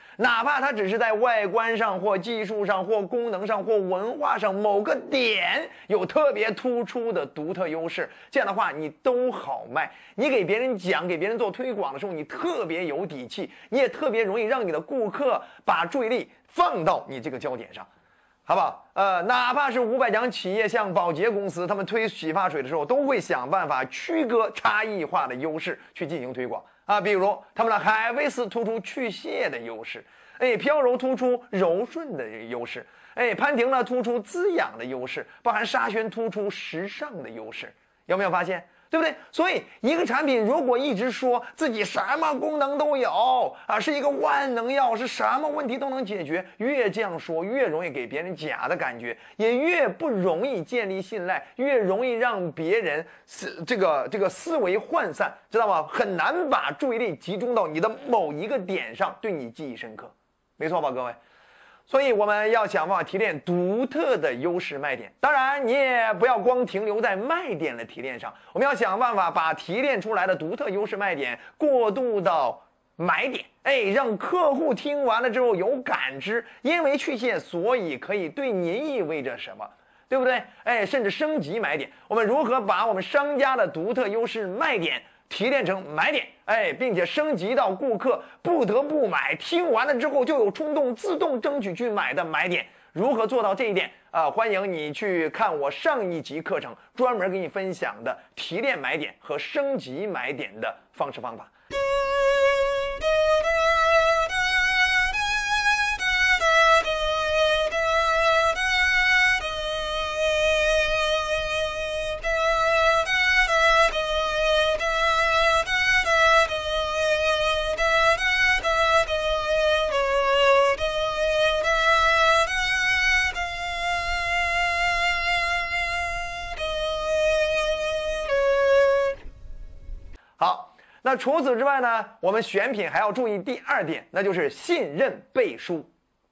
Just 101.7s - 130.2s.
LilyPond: \new Staff \with { instrumentName = "violin" } { \time 4/4 \tempo 4 = 70 cis''4. dis''8 e''4 fis''4 | gis''4 fis''8 e''8 dis''4 e''4 | fis''4 dis''2.~ | dis''16 e''4 fis''8 e''8 dis''4 e''8.~ |
e''16 fis''8 e''8 dis''4. e''8 fis''8 e''16~ | e''16 dis''4 cis''4 dis''4 e''8.~ | e''16 fis''4 f''2~ f''8.~ | f''4 dis''2 cis''4 | }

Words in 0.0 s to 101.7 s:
哪怕它只是在外观上或技术上或功能上或文化上某个点有特别突出的独特优势，这样的话你都好卖。你给别人讲、给别人做推广的时候，你特别有底气，你也特别容易让你的顾客把注意力放到你这个焦点上，好不好？呃，哪怕是五百强企业，像宝洁公司，他们推洗发水的时候，都会想办法区隔差异化的优势去进行推广。啊，比如他们的海威斯突出去屑的优势，哎，飘柔突出柔顺的优势，哎，潘婷呢突出滋养的优势，包含沙宣突出时尚的优势，有没有发现？对不对？所以一个产品如果一直说自己什么功能都有啊，是一个万能药，是什么问题都能解决，越这样说越容易给别人假的感觉，也越不容易建立信赖，越容易让别人思这个这个思维涣散，知道吗？很难把注意力集中到你的某一个点上，对你记忆深刻，没错吧，各位？所以我们要想办法提炼独特的优势卖点，当然你也不要光停留在卖点的提炼上，我们要想办法把提炼出来的独特优势卖点过渡到买点，哎，让客户听完了之后有感知，因为去屑，所以可以对您意味着什么，对不对？哎，甚至升级买点，我们如何把我们商家的独特优势卖点？提炼成买点，哎，并且升级到顾客不得不买，听完了之后就有冲动自动争取去买的买点。如何做到这一点啊？欢迎你去看我上一集课程，专门给你分享的提炼买点和升级买点的方式方法。